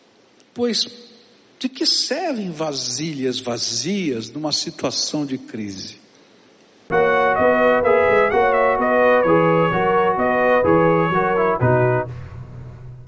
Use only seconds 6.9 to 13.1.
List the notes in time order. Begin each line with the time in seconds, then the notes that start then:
6.90 A#3 F#4 C#5 F#5
7.35 B3 B4 D#5
7.82 A#3 G#4 E5
8.08 G#3
8.30 A#3 F#4 C#5 F#5
8.53 E5
8.77 B3 B4 D#5
9.22 E3 G#4 C#5
9.71 F#3 F#4 A#4
10.16 B3 B4 D#5
10.63 E3 G#4 C#5
11.09 F#3 F#4 A#4
11.36 E4
11.60 B2 D#4 F#4 B4